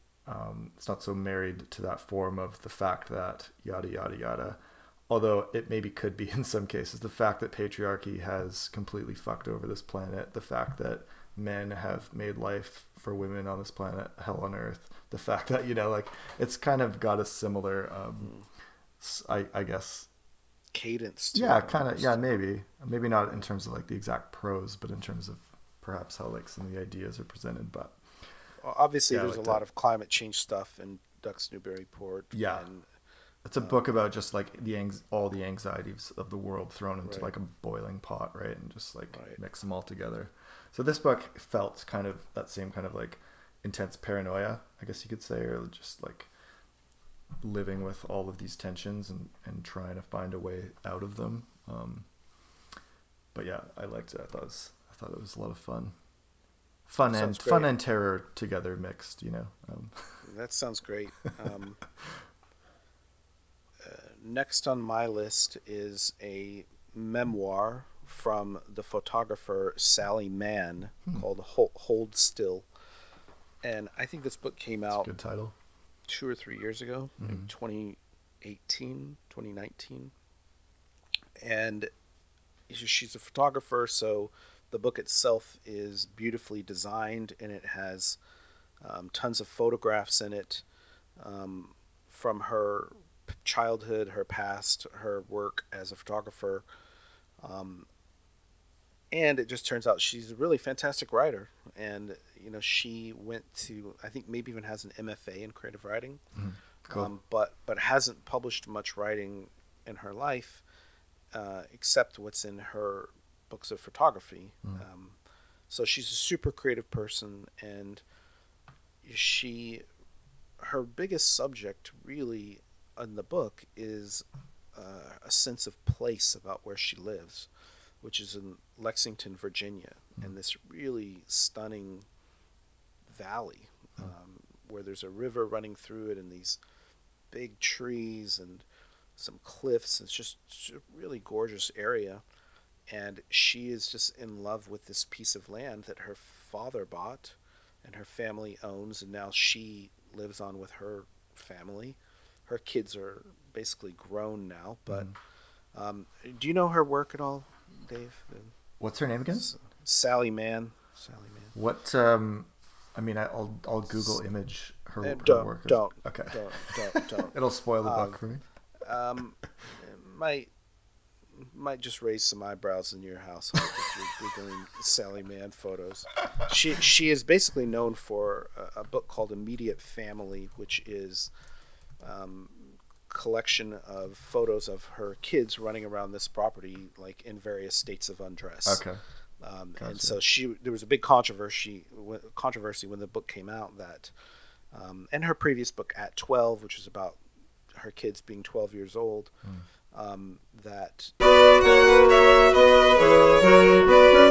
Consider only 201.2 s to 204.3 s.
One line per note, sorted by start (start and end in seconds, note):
201.20 201.61 B3
201.20 202.97 F#4
201.20 201.63 B4
201.20 201.60 D5
201.60 202.53 A#3
201.60 201.86 C#5
201.60 202.05 F#5
201.88 202.09 B4
202.09 202.51 C#5
202.09 202.54 E5
202.51 202.97 B3
202.51 203.40 B4
202.51 202.98 D#5
202.97 203.41 E3
202.97 203.41 G#4
202.97 203.87 C#5
203.40 203.85 F#3
203.40 204.30 F#4
203.40 203.84 A#4
203.86 204.08 B3
203.86 204.30 B4
203.86 204.30 D5
204.12 204.30 C#4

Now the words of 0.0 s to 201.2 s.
um, it's not so married to that form of the fact that yada yada yada. Although it maybe could be in some cases, the fact that patriarchy has completely fucked over this planet, the fact that men have made life for women on this planet hell on earth, the fact that you know, like it's kind of got a similar, um, I, I guess, cadence. yeah, kind of. Yeah, maybe, maybe not in terms of like the exact prose, but in terms of perhaps how like some of the ideas are presented. But well, obviously, yeah, there's like a lot of climate change stuff in Ducks Newburyport. Yeah, and, it's a uh, book about just like the ang- all the anxieties of the world thrown into right. like a boiling pot, right, and just like right. mix them all together. So this book felt kind of that same kind of like intense paranoia, I guess you could say, or just like living with all of these tensions and, and trying to find a way out of them. Um, but yeah, I liked it. I thought it was thought it was a lot of fun. Fun and fun and terror together mixed, you know. Um. That sounds great. Um, uh, next on my list is a memoir from the photographer Sally Mann hmm. called Hold Still. And I think this book came out good title. two or three years ago, mm-hmm. 2018, 2019. And she's a photographer, so the book itself is beautifully designed and it has um, tons of photographs in it um, from her childhood, her past, her work as a photographer. Um, and it just turns out she's a really fantastic writer. And, you know, she went to, I think maybe even has an MFA in creative writing, mm, cool. Um, but, but hasn't published much writing in her life. Uh, except what's in her books of photography. Mm. Um, so she's a super creative person, and she, her biggest subject really in the book is uh, a sense of place about where she lives, which is in Lexington, Virginia, mm. in this really stunning valley mm. um, where there's a river running through it and these big trees and some cliffs. It's just, it's a really gorgeous area and she is just in love with this piece of land that her father bought and her family owns and now she lives on with her family. Her kids are basically grown now but mm. um, do you know her work at all dave? What's her name again? Sally mann. Sally mann. What um i mean i'll i'll google image her, her don't, work. don't okay. don't don't don't. It'll spoil the um, book for me. um might might just raise some eyebrows in your household if you're googling Sally Mann photos. She she is basically known for a, a book called Immediate Family, which is um, collection of photos of her kids running around this property, like in various states of undress. Okay. Um, gotcha. And so she, there was a big controversy, controversy when the book came out that, um, and her previous book at twelve, which was about her kids being twelve years old, mm um, that